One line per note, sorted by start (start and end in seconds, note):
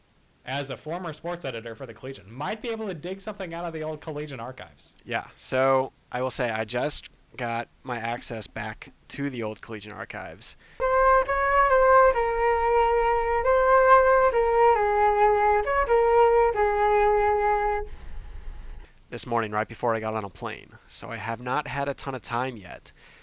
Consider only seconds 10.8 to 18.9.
10.80 11.24 C5
11.27 11.69 C#5
11.69 12.13 C5
12.13 13.44 A#4
13.44 14.31 C5
14.32 14.75 A#4
14.75 15.62 G#4
15.65 15.86 C#5
15.87 16.53 A#4
16.54 17.85 G#4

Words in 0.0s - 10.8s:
as a former sports editor for the Collegian, might be able to dig something out of the old Collegian archives. Yeah. So I will say I just got my access back to the old Collegian archives